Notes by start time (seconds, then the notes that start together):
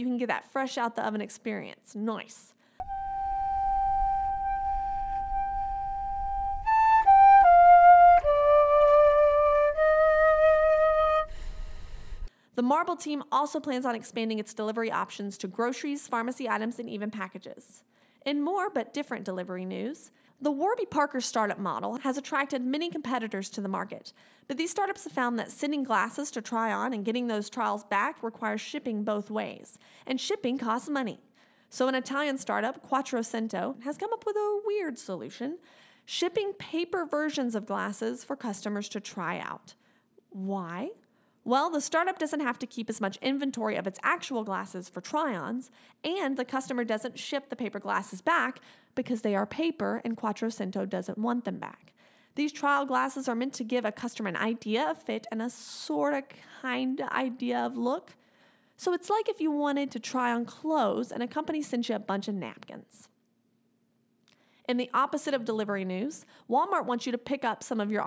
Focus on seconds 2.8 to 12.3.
2.80 G5
6.64 A5
7.05 G5
7.43 F5
8.23 D5
9.73 D#5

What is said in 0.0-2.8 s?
you can get that fresh out the oven experience. Nice.